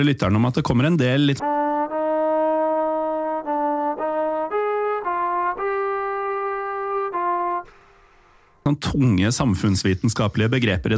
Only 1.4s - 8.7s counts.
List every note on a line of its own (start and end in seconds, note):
1.40 1.89 D4
1.89 3.44 D#4
3.44 3.97 D4
3.98 4.50 D#4
4.50 5.02 G#4
5.04 5.56 F4
5.57 7.12 G4
7.12 7.64 F4